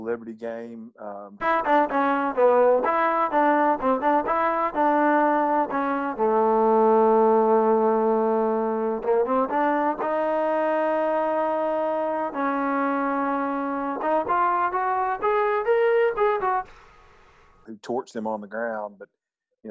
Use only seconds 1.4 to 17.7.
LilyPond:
\new Staff \with { instrumentName = "trombone" } { \time 4/4 \tempo 4 = 126 e'8 d'8 cis'4 b4 e'4 | d'4 c'8 d'8 e'4 d'4~ | d'4 cis'4 a2~ | a1 |
ais8 c'8 d'4 dis'2~ | dis'2. cis'4~ | cis'2~ cis'8 dis'8 f'4 | fis'4 gis'4 ais'4 gis'8 fis'8 | }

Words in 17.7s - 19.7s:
who torched them on the ground, but you